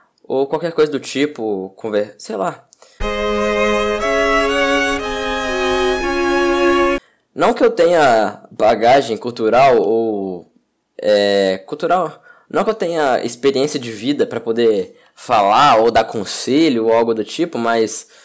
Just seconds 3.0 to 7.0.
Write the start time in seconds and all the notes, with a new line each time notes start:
3.00 G#3 G#4 C5 D#5
3.99 C#4 C#5 E5
4.49 F#5
4.98 C4 D#5 G#5
5.48 F#4
6.00 C#4 F4 C#5